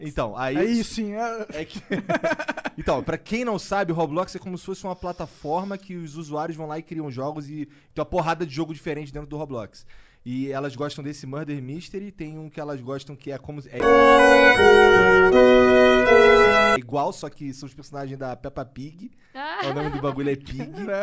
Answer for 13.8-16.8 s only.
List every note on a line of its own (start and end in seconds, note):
13.80 14.55 A#3
13.80 14.55 C#4
13.80 14.18 C#5
13.80 15.31 F#5
14.18 14.56 B4
14.56 14.95 G#3
14.56 16.06 F#4
14.56 15.31 A#4
14.95 15.31 F#3
15.31 16.06 B3
15.31 16.76 B4
15.31 16.05 D#5
16.05 16.43 A#3
16.05 16.76 G#4
16.05 16.76 E5
16.43 16.76 G#3